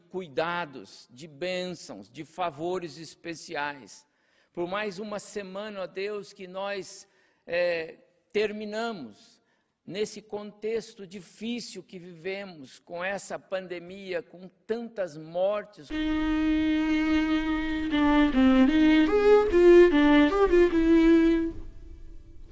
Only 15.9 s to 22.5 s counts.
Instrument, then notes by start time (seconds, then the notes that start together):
viola
15.90 D#4
17.91 D4
18.33 C4
18.68 D#4
19.07 G#4
19.51 F4
19.91 D4
20.30 G4
20.50 F4
20.71 E4